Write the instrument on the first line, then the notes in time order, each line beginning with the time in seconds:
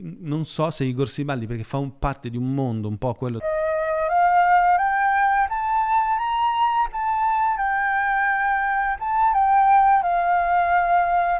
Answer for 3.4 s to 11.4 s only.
flute
3.40 D#5
4.08 F5
4.77 G5
5.49 A5
6.18 A#5
6.92 A5
7.57 G5
8.99 A5
9.33 G5
10.02 F5